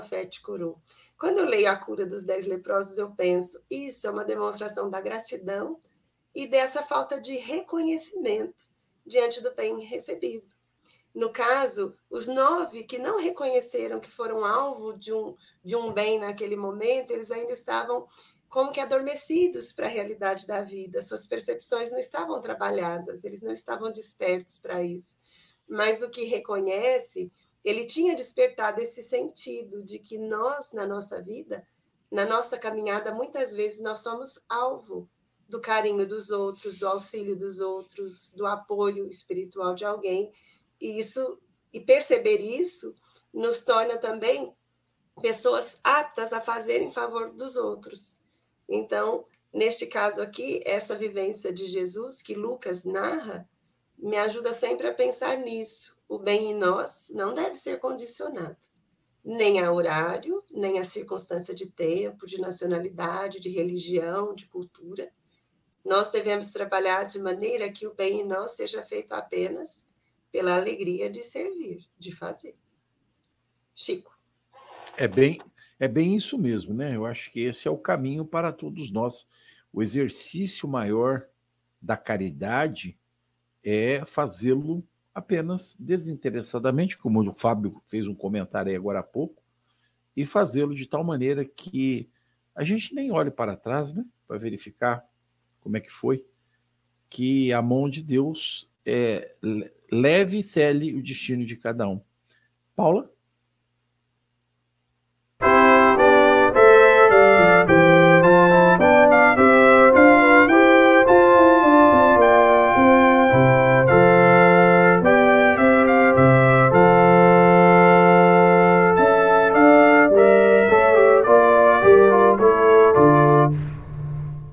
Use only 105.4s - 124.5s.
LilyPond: <<
  \new Staff \with { instrumentName = "trumpet" } { \time 4/4 \tempo 4 = 106 c''4 d''4 e''4 f''4 | g''4 a''4 g''8 f''8 e''4 | f''4 g''4 a''2 | g''2. f''4~ |
f''4 g''4 e''8 f''8 e''4 | f''1 | a''4 f''4 e''2 | d''2 cis''4 d''4 | }
  \new Staff \with { instrumentName = "horn" } { \time 4/4 g'2 c''4 d''4 | c''2 d''4 c''4~ | c''8 b'8 c''2 d''4~ | d''4 c''2.~ |
c''4 d''4 c''2~ | c''1 | e''4 d''2 cis''4 | d''4 ais'4 a'2 | }
  \new Staff \with { instrumentName = "trombone" } { \time 4/4 e'4 d'4 a'2 | g'4 f'8 e'8 d'4 g'4 | f'4 g'4 f'2~ | f'2 e'4 a'4~ |
a'4 g'2. | a'1~ | a'2 ais'4 a'8 g'8 | f'4 g'8 f'8 e'4 f'4 | }
  \new Staff \with { instrumentName = "tuba" } { \time 4/4 c'4 b4 a4 g8 f8 | e4 f4 b4 c'4 | d'4 e'4 f'8 e'8 d'8 c'8 | ais4 c'4 c4 f4~ |
f4 b4 c'4 c4 | f1 | cis'4 d'4 g4 a4 | ais4 g4 a4 d4 | }
>>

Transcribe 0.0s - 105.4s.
fé te curou. Quando eu leio a cura dos dez leprosos, eu penso: isso é uma demonstração da gratidão e dessa falta de reconhecimento diante do bem recebido. No caso, os nove que não reconheceram que foram alvo de um, de um bem naquele momento, eles ainda estavam como que adormecidos para a realidade da vida, suas percepções não estavam trabalhadas, eles não estavam despertos para isso. Mas o que reconhece, ele tinha despertado esse sentido de que nós, na nossa vida, na nossa caminhada, muitas vezes nós somos alvo do carinho dos outros, do auxílio dos outros, do apoio espiritual de alguém e isso e perceber isso nos torna também pessoas aptas a fazer em favor dos outros. Então, neste caso aqui, essa vivência de Jesus que Lucas narra me ajuda sempre a pensar nisso. O bem em nós não deve ser condicionado nem a horário, nem a circunstância de tempo, de nacionalidade, de religião, de cultura. Nós devemos trabalhar de maneira que o bem em nós seja feito apenas pela alegria de servir, de fazer. Chico. É bem, é bem isso mesmo, né? Eu acho que esse é o caminho para todos nós. O exercício maior da caridade é fazê-lo apenas desinteressadamente, como o Fábio fez um comentário aí agora há pouco, e fazê-lo de tal maneira que a gente nem olhe para trás, né? Para verificar como é que foi, que a mão de Deus é, leve e cele o destino de cada um. Paula?